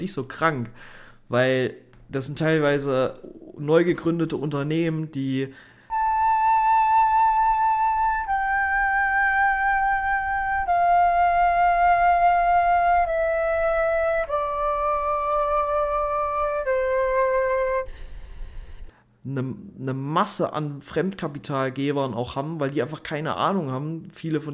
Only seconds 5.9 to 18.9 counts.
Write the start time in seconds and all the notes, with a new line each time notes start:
5.90 A5
8.26 G5
10.66 F5
13.06 E5
14.27 D5
16.65 C5